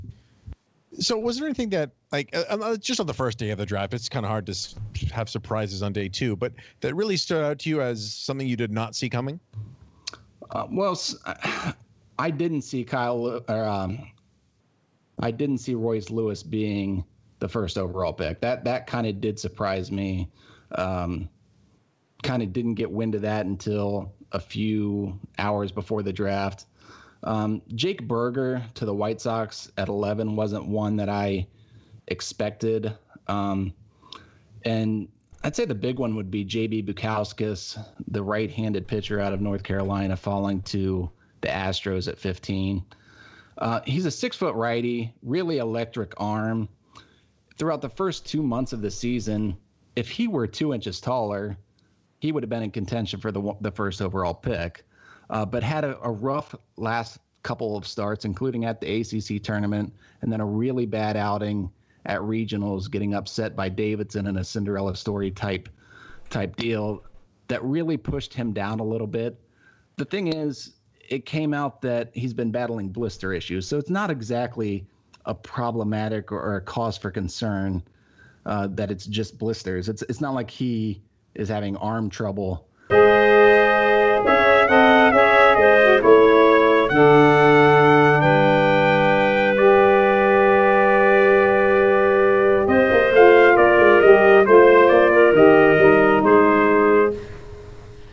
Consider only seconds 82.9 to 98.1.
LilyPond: <<
  \new Staff \with { instrumentName = "trumpet" } { \time 4/4 \tempo 4 = 135 dis''2. e''4 | fis''4 e''4 dis''4 cis''4~ | cis''4 fis''2. | g''2. d''4~ |
d''1~ | d''2 dis''4 f''4 | d''4 dis''4 c''4 d''4 | dis''2 c''2 | }
  \new Staff \with { instrumentName = "clarinet" } { \time 4/4 c''2. cis''4 | dis''4 cis''4 c''4 cis''4~ | cis''4 a'2. | b'1~ |
b'1~ | b'2 c''2 | ais'2 c''4. ais'8~ | ais'2 gis'2 | }
  \new Staff \with { instrumentName = "saxophone" } { \time 4/4 gis'1 | a'4 gis'4. fis'8 e'4~ | e'4 d'2.~ | d'2. g'4~ |
g'1~ | g'2. f'4~ | f'4 g'4 f'2 | g'4 dis'2. | }
  \new Staff \with { instrumentName = "tuba" } { \time 4/4 gis2. cis'4 | c'4 cis'4 gis4 a4~ | a4 d2. | g1~ |
g1~ | g2 c'8 ais8 a4 | ais8 gis8 g4 a4 ais4 | dis4 g4 gis2 | }
>>